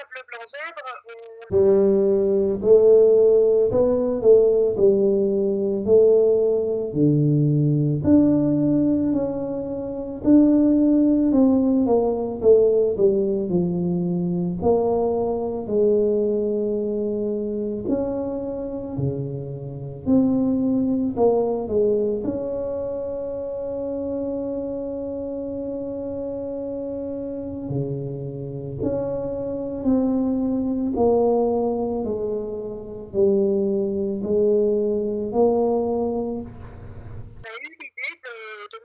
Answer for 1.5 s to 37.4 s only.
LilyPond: \new Staff \with { instrumentName = "tuba" } { \time 4/4 \tempo 4 = 55 g4 a4 b8 a8 g4 | a4 d4 d'4 cis'4 | d'4 c'8 ais8 a8 g8 f4 | ais4 gis2 cis'4 |
cis4 c'4 ais8 gis8 cis'4~ | cis'1 | cis4 cis'4 c'4 ais4 | gis4 g4 gis4 ais4 | }